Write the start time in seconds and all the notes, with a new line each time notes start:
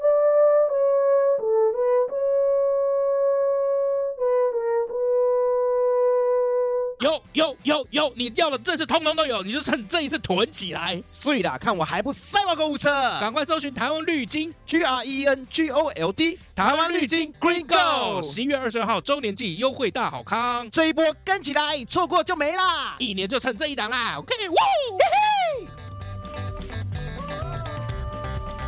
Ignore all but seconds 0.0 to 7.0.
0.00 D5
0.68 C#5
1.39 A4
1.73 B4
2.09 C#5
4.17 B4
4.52 A#4
4.89 B4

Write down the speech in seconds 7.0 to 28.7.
有。有有有，你要的这次通通都有，你就趁这一次囤起来。所以啦，看我还不塞爆购物车，赶快搜寻台湾绿金 G R E N G O L D，台湾绿金 Green Gold，十一月二十二号周年季优惠大好康，这一波跟起来，错过就没啦，一年就趁这一档啦。OK，哇，嘿嘿。